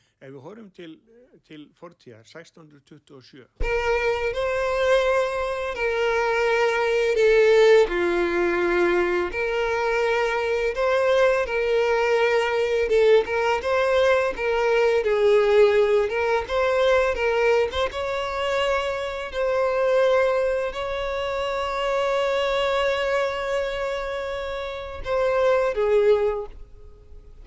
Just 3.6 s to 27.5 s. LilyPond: \new Staff \with { instrumentName = "violin" } { \time 4/4 \tempo 4 = 84 ais'4 c''2 ais'4~ | ais'4 a'4 f'2 | ais'2 c''4 ais'4~ | ais'4 a'8 ais'8 c''4 ais'4 |
gis'4. ais'8 c''4 ais'8. c''16 | cis''2 c''2 | cis''1~ | cis''2 c''4 gis'4 | }